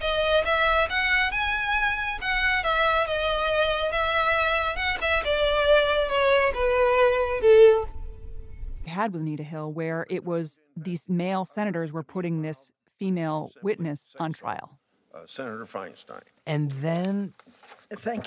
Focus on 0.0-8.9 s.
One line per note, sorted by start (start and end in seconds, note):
0.00 0.43 D#5
0.44 0.88 E5
0.89 1.31 F#5
1.31 2.18 G#5
2.21 2.63 F#5
2.63 3.06 E5
3.06 3.91 D#5
3.91 4.75 E5
4.75 4.97 F#5
5.01 5.23 E5
5.24 6.08 D5
6.08 6.52 C#5
6.54 7.41 B4
7.41 7.84 A4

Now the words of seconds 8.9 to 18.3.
had with Anita Hill, where it was these male senators were putting this female witness on trial. Uh, Senator Feinstein. And then Thank